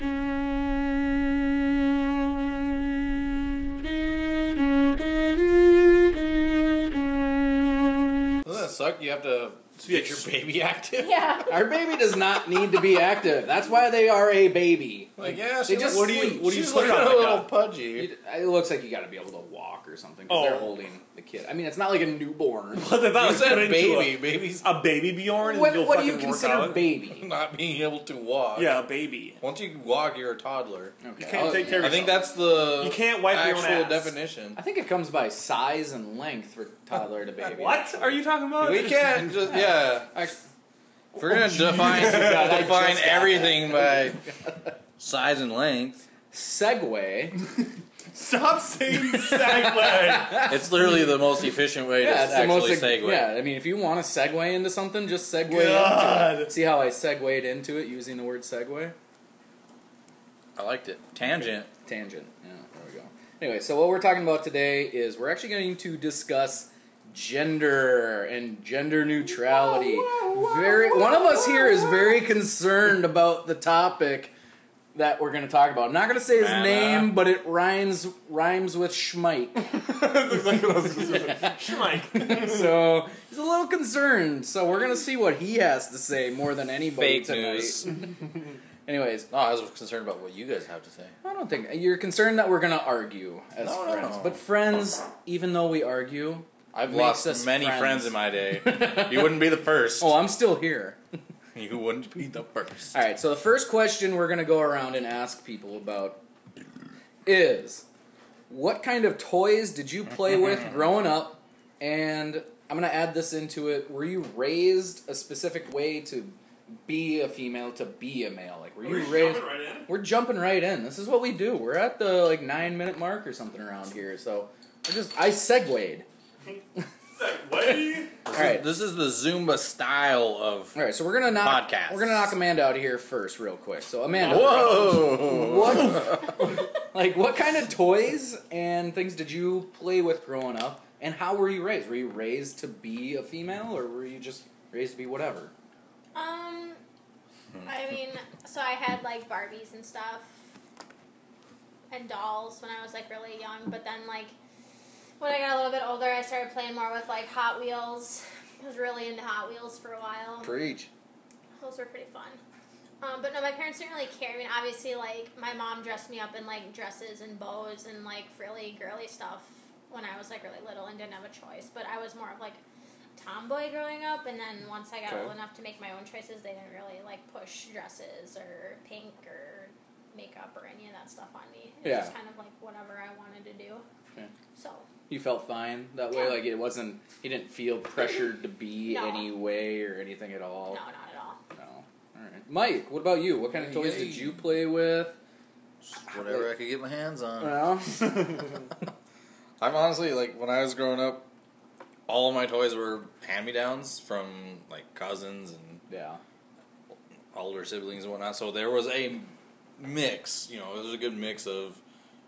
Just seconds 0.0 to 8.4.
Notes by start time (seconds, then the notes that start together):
0.00 C#4
3.83 D#4
4.56 C#4
4.99 D#4
5.36 F4
6.14 D#4
6.92 C#4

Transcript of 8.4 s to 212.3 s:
Doesn't that suck? You have to get your baby active. Yeah. Our baby does not need to be active. That's why they are a baby. Like yeah, They just what do you? What do you She's looking looking a like little pudgy? You- It looks like you got to be able to walk or something Oh. they're holding the kid. I mean, it's not like a newborn. But they thought You it was said put into baby. A, Baby's a baby Bjorn. and What, you'll what do you consider out. baby? not being able to walk. Yeah, a baby. Once you walk, you're a toddler. Okay. You can't I'll- take care of I think that's the You can't wipe your own ass. definition. I think it comes by size and length for toddler to baby. What are you talking about? We can't just yeah. I, If we're gonna oh, define God, define everything by size and length. Segue. Stop saying segue. It's literally the most efficient way Yeah, to it's the actually most. segue. Yeah, I mean, if you want to segue into something, just segue God. into it. See how I segued into it using the word segue? I liked it. Tangent. Tangent. Yeah, there we go. Anyway, so what we're talking about today is we're actually going to discuss gender and gender neutrality. Very one of us here is very concerned about the topic that we're going to talk about. I'm not going to say his Uh-huh. name, but it rhymes rhymes with Schmike. Schmike. so he's a little concerned. So we're going to see what he has to say more than anybody Fake tonight. news. Anyways, No, I was concerned about what you guys have to say. I don't think you're concerned that we're going to argue as No, no, friends. no. But friends, even though we argue, I've lost many friends. friends. in my day. you wouldn't be the first. oh, I'm still here. You wouldn't be the first. All right, so the first question we're going to go around and ask people about is what kind of toys did you play with growing up? And I'm going to add this into it. Were you raised a specific way to be a female, to be a male? Like, were you raised. right in? We're jumping right in. This is what we do. We're at the like nine minute mark or something around here. So we're just I segued. Segue. All right. This is the Zumba style of. All right, so we're gonna knock Podcasts. we're gonna knock Amanda out of here first, real quick. So Amanda, Whoa! what like what kind of toys and things did you play with growing up, and how were you raised? Were you raised to be a female, or were you just raised to be whatever? Um, I mean, so I had like Barbies and stuff and dolls when I was like really young, but then like when I got a little bit older, I started playing more with like Hot Wheels. I was really into Hot Wheels for a while. Preach. Those were pretty fun. Um, but no, my parents didn't really care. I mean, obviously, like my mom dressed me up in like dresses and bows and like frilly, girly stuff when I was like really little and didn't have a choice. But I was more of like tomboy growing up, and then once I got Okay. old enough to make my own choices, they didn't really like push dresses or pink or makeup or any of that stuff on me. It was just kind of like whatever I wanted to do. Okay. So You felt fine that way? Yeah. Like it wasn't, you didn't feel pressured to be No. any way or anything at all? no, not at all. No. Alright. Mike, what about you? What kind of toys did you play with? Whatever I could get my hands on. Well, I'm honestly like when I was growing up, all of my toys were hand me downs from like cousins and yeah. older siblings and whatnot. So there was a mix, you know, it was a good mix of